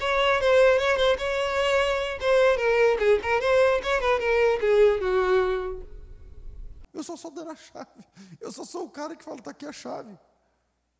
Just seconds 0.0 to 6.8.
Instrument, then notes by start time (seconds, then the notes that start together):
violin
0.00 C#5
0.40 C5
0.78 C#5
0.96 C5
1.18 C#5
2.20 C5
2.57 A#4
2.99 G#4
3.22 A#4
3.40 C5
3.83 C#5
4.00 B4
4.19 A#4
4.60 G#4
5.00 F#4